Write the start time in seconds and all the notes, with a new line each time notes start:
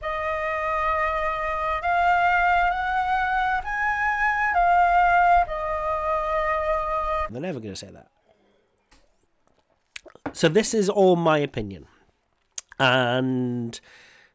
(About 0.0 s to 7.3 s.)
0.01 D#5
1.81 F5
2.70 F#5
3.64 G#5
4.54 F5
5.46 D#5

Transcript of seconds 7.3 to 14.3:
They're never going to say that. So, this is all my opinion. And